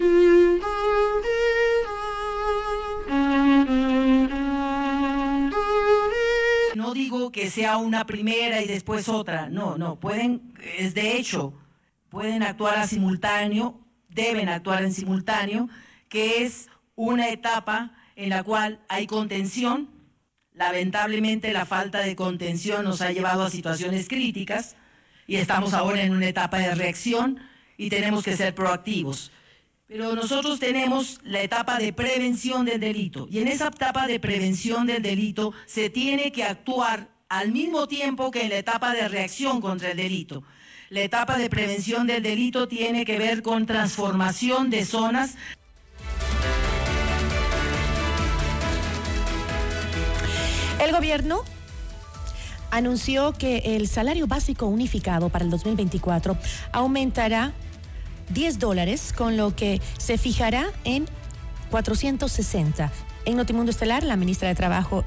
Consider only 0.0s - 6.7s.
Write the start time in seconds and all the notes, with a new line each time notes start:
0.00 F4
0.61 G#4
1.23 A#4
1.85 G#4
3.08 C#4
3.65 C4
4.29 C#4
5.51 G#4
6.10 A#4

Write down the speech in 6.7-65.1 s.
no digo que sea una primera y después otra, no, no, pueden, es de hecho, pueden actuar a simultáneo, deben actuar en simultáneo, que es una etapa en la cual hay contención, Lamentablemente la falta de contención nos ha llevado a situaciones críticas y estamos ahora en una etapa de reacción y tenemos que ser proactivos. Pero nosotros tenemos la etapa de prevención del delito y en esa etapa de prevención del delito se tiene que actuar al mismo tiempo que en la etapa de reacción contra el delito. La etapa de prevención del delito tiene que ver con transformación de zonas El gobierno anunció que el salario básico unificado para el 2024 aumentará 10 dólares, con lo que se fijará en 460. En Notimundo Estelar, la ministra de Trabajo,